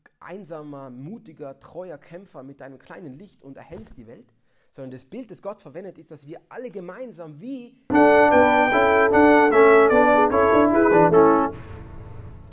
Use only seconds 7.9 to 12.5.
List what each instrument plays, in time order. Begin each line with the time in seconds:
7.90 trombone D4, tuba D4, horn A4, trumpet F#5
8.29 tuba B3, horn B4, trumpet G5
8.70 tuba C#4, trombone E4, horn A4
9.11 trombone D4, tuba D4, trumpet F#5
9.51 tuba A3, trombone C#4, trumpet E5
9.88 tuba B3, trombone D4, trumpet D5
10.13 horn G#4
10.30 tuba C#4, trombone E4, horn A4, trumpet C#5
10.53 tuba D4
10.72 tuba E4, horn G#4, trumpet B4
10.91 tuba E3, trombone D4
11.09 tuba A3, trombone C#4, horn E4, trumpet A4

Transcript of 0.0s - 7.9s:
einsamer, mutiger, treuer Kämpfer mit deinem kleinen Licht und erhellst die Welt, sondern das Bild, das Gott verwendet, ist, dass wir alle gemeinsam wie